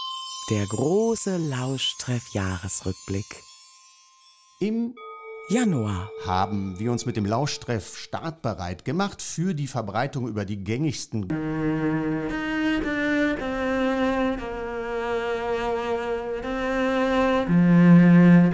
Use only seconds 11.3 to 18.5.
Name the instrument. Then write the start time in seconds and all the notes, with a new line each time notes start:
cello
11.30 D#3
12.29 D#4
12.84 D4
13.39 C4
14.38 A#3
16.43 C4
17.47 F3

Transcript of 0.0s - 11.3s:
Der große Lauschtreff-Jahresrückblick. Im Januar haben wir uns mit dem Lauschtreff startbereit gemacht für die Verbreitung über die gängigsten